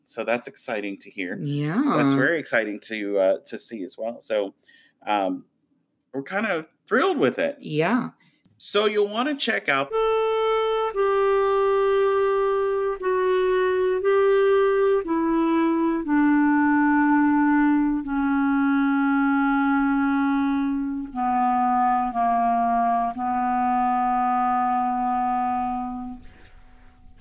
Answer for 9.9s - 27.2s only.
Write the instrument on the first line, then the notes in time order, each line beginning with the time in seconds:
clarinet
9.90 A4
10.94 G4
13.00 F#4
14.01 G4
15.04 E4
16.04 D4
18.03 C#4
21.12 B3
22.11 A#3
23.14 B3